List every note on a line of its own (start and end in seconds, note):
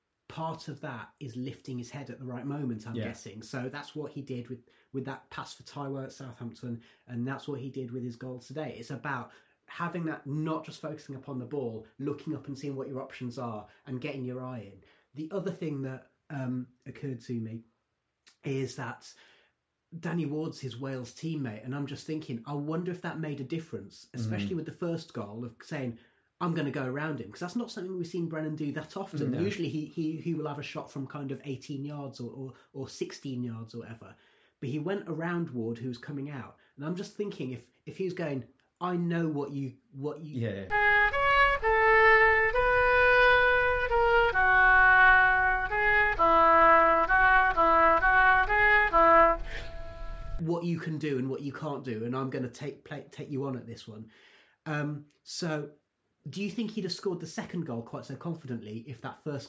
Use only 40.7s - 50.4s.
40.70 41.11 G#4
41.11 41.57 C#5
41.62 42.53 A4
42.53 43.89 B4
43.89 44.33 A#4
44.33 45.69 F#4
45.69 46.15 G#4
46.18 47.07 E4
47.07 47.53 F#4
47.55 48.01 E4
48.01 48.46 F#4
48.47 48.91 G#4
48.91 49.37 E4